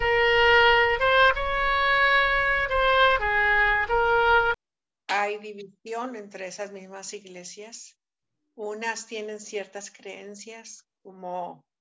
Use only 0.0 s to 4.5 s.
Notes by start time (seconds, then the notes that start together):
0.00 A#4
0.99 C5
1.35 C#5
2.69 C5
3.19 G#4
3.89 A#4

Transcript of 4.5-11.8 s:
hay división entre esas mismas iglesias. Unas tienen ciertas creencias como